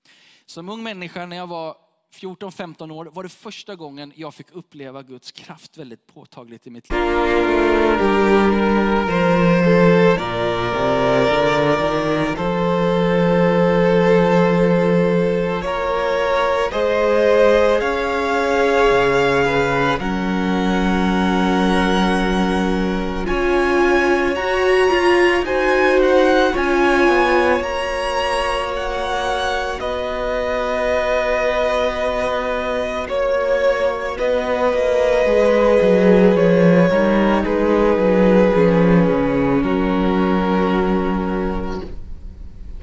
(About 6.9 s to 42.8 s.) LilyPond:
<<
  \new Staff \with { instrumentName = "violin" } { \time 4/4 \tempo 4 = 55 ais'2 c''4 d''4~ | d''4 c''2. | cis''4 dis''4 f''2 | fis''2. gis''4 |
ais''4 gis''8 fis''8 gis''4 ais''4 | fis''4 dis''2. | cis''4 dis''2 cis''4 | b'2 ais'2 | }
  \new Staff \with { instrumentName = "violin" } { \time 4/4 f'4 g'8 ais'4 a'8 ais'4~ | ais'4 a'2. | ais'4 c''4 cis''4. b'8 | ais'2. cis''4~ |
cis''4 c''4 cis''2~ | cis''4 b'2. | cis''4 b'2~ b'8 ais'8 | gis'2 fis'2 | }
  \new Staff \with { instrumentName = "viola" } { \time 4/4 d'2 f'2~ | f'1~ | f'4 gis'2. | cis'2. f'4 |
fis'8 f'8 fis'4 f'4 fis'4~ | fis'1~ | fis'2 gis'4. dis'8~ | dis'4 cis'2. | }
  \new Staff \with { instrumentName = "cello" } { \time 4/4 ais8 a8 g4 f4 ais,8 c8 | d8 dis8 f2. | ais4 gis4 cis'4 cis4 | fis2. cis'4 |
fis'8 f'8 dis'4 cis'8 b8 ais4~ | ais4 b2. | ais4 b8 ais8 gis8 fis8 f8 g8 | gis8 fis8 f8 cis8 fis2 | }
>>